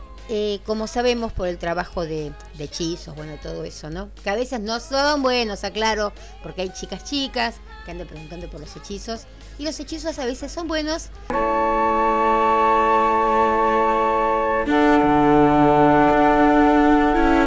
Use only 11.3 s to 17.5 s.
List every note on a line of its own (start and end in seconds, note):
11.30 14.66 A3
11.30 14.65 E4
11.30 14.65 C#5
11.30 14.68 A5
14.65 17.12 D4
14.65 15.01 D4
14.65 17.46 A4
14.65 17.46 F#5
15.02 16.08 D3
16.10 17.16 D4
17.13 17.46 C#4
17.13 17.46 E4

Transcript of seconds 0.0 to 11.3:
eh, como sabemos por el trabajo de, de, hechizos, bueno, todo eso, ¿no? Que a veces no son buenos, aclaro, porque hay chicas chicas que andan preguntando por los hechizos, y los hechizos a veces son buenos,